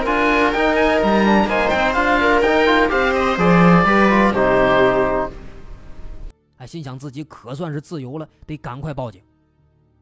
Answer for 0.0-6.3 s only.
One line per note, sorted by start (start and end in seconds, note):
0.00 0.53 D4
0.00 0.53 F4
0.00 1.43 A#4
0.00 0.52 G#5
0.52 1.24 D#4
0.52 1.02 D#4
0.52 0.75 G5
0.75 0.99 G#5
1.02 1.45 G3
1.02 1.49 A#5
1.24 1.48 D4
1.45 1.68 A#3
1.45 1.95 D#4
1.45 2.20 C5
1.45 1.69 G#5
1.69 1.95 C4
1.69 1.93 G5
1.93 2.41 D4
1.93 2.43 F4
1.93 2.41 F5
2.20 2.91 A#4
2.41 2.89 D#4
2.41 2.66 D#4
2.41 2.89 G5
2.66 2.88 F4
2.88 3.37 C4
2.88 3.36 G4
2.88 3.85 C5
2.88 3.13 F5
3.14 3.38 D#5
3.37 3.84 F3
3.37 3.85 G#4
3.37 4.34 D5
3.84 4.31 G3
3.84 4.09 G4
3.84 4.32 B4
4.09 4.33 F4
4.31 5.27 C3
4.31 5.31 D#4
4.31 5.28 G4
4.31 5.29 C5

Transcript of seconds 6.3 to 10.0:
哎，心想自己可算是自由了，得赶快报警。